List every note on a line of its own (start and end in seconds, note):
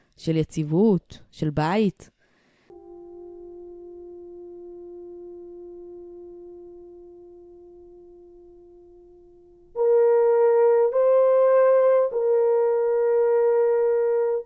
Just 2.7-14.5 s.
2.70 9.75 F4
9.75 10.92 A#4
10.92 12.10 C5
12.11 14.45 A#4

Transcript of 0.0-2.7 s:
של יציבות, של בית.